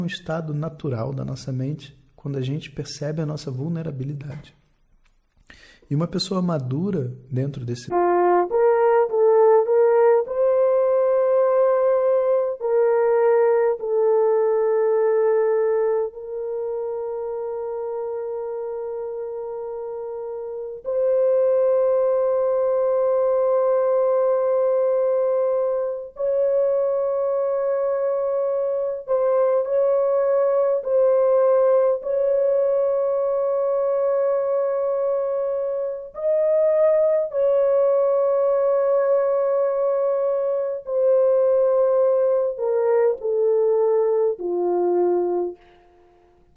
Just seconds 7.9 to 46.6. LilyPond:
\new Staff \with { instrumentName = "horn" } { \time 4/4 \tempo 4 = 51 f'8 ais'8 a'8 ais'8 c''2 | ais'4 a'2 ais'4~ | ais'2. c''4~ | c''2.~ c''8 cis''8~ |
cis''2 c''8 cis''4 c''8~ | c''8 cis''2.~ cis''8 | dis''4 cis''2. | c''4. ais'8 a'4 f'4 | }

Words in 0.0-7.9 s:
um estado natural da nossa mente quando a gente percebe a nossa vulnerabilidade. E uma pessoa madura dentro desse